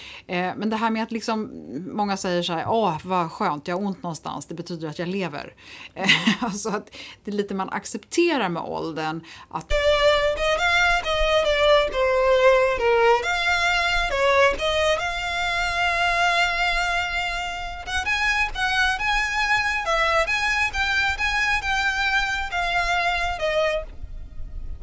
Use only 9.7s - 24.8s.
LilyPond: \new Staff \with { instrumentName = "violin" } { \time 4/4 \tempo 4 = 136 d''4. dis''8 f''4 dis''4 | d''4 c''2 ais'4 | f''2 cis''4 dis''4 | f''1~ |
f''2~ f''8 fis''8 gis''4 | fis''4 gis''2 e''4 | gis''4 g''4 gis''4 g''4~ | g''4 f''2 dis''4 | }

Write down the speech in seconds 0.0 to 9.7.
Eh, men det här med att liksom, många säger så här, åh vad skönt, jag har ont någonstans, det betyder att jag lever. Eh, alltså att det är lite man accepterar med åldern, att